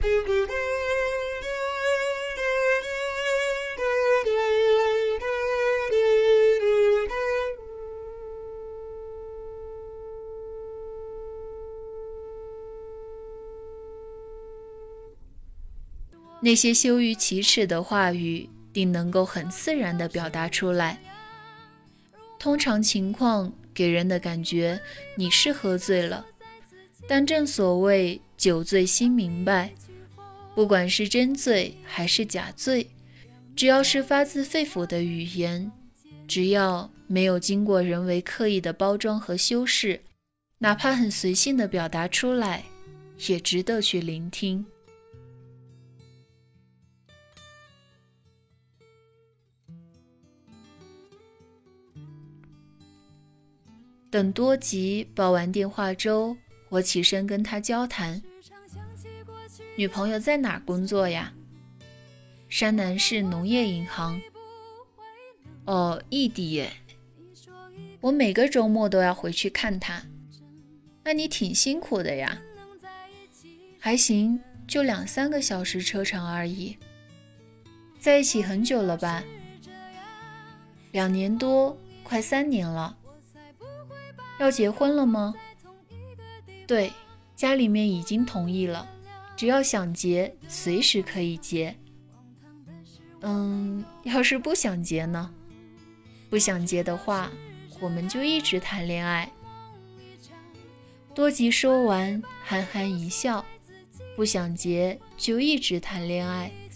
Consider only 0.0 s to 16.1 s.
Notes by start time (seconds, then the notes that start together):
0.02 G#4
0.26 G4
0.49 C5
1.42 C#5
2.36 C5
2.82 C#5
3.77 B4
4.23 A4
5.20 B4
5.89 A4
6.59 G#4
7.09 B4
7.56 A4